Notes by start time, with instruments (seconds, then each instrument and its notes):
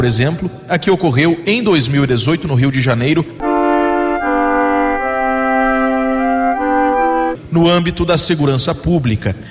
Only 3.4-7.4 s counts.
3.40 bassoon D4, clarinet F4, oboe A4, flute F5
4.19 bassoon B3, clarinet D4, oboe G4
4.98 bassoon C4, clarinet C4, flute E5
6.17 flute F5
6.54 bassoon B3, clarinet D4, flute G5
6.96 clarinet E4